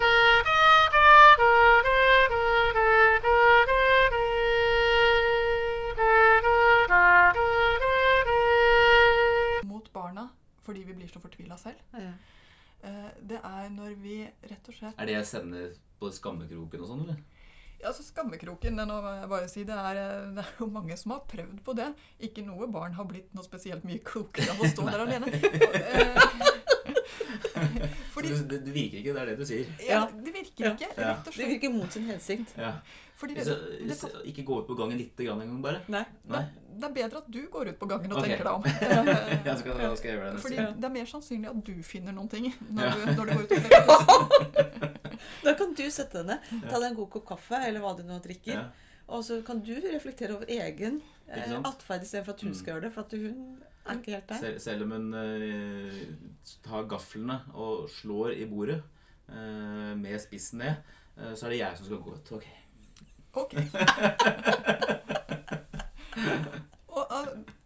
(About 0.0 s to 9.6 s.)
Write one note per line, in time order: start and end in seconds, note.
0.00 0.43 A#4
0.44 0.90 D#5
0.92 1.37 D5
1.38 1.83 A#4
1.83 2.29 C5
2.29 2.74 A#4
2.74 3.19 A4
3.23 3.66 A#4
3.66 4.10 C5
4.10 5.94 A#4
5.97 6.42 A4
6.42 6.88 A#4
6.88 7.34 F4
7.34 7.80 A#4
7.80 8.25 C5
8.25 9.62 A#4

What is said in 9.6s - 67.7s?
mot barna fordi vi blir så fortvila selv. Ja. Eh, det er når vi rett og slett Er det jeg sender på skammekroken og sånn, eller? Ja, altså Skammekroken det, nå bare si, det, er, eh, det er jo mange som har prøvd på det. Ikke noe barn har blitt noe spesielt mye klokere av å stå der alene. Fordi det, det virker ikke, det er det du sier. ja. Det virker Ja. ikke, rett og Det virker mot sin hensikt. Ja. Fordi det, det, så, ikke gå ut på gangen lite grann en gang, bare? Nei. Nei? det er bedre at du går ut på gangen og okay. tenker deg om. Ja, skal, da skal jeg gjøre det Fordi det er mer sannsynlig at du finner noen ting når, Ja. du, når du går ut og trekker. Da kan du sette deg ned, ta deg en god kopp kaffe, eller hva du nå drikker. Ja. Og så kan du reflektere over egen eh, atferd istedenfor at hun Mm. skal gjøre det. For at hun der. Selv, om hun uh, tar gaflene og slår i bordet uh, med spissen ned, uh, så er det jeg som skal gå ut. Ok. Ok. og,